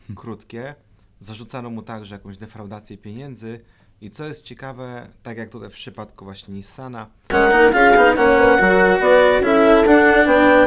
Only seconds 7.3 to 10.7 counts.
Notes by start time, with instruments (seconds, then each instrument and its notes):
7.30 bassoon G#3, cello C#4, horn A#4, clarinet F#5
7.50 bassoon A#3, cello D#4
7.71 bassoon C#4, cello F4, horn G#4, clarinet F5
7.96 bassoon B3, cello D#4
8.15 bassoon A#3, cello C#4, horn C#5, clarinet F#5
8.37 horn B4
8.57 bassoon F#3, cello F#4, horn A#4
8.99 bassoon B3, horn B4, clarinet D5
9.40 bassoon C#4, cello E4, horn A4, clarinet E5
9.86 bassoon D4, cello D4, clarinet F#5
10.25 bassoon B3, horn B4, clarinet G5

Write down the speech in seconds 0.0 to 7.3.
krótkie. Zarzucano mu także jakąś defraudację pieniędzy. I co jest ciekawe, tak jak tutaj w przypadku właśnie Nissana,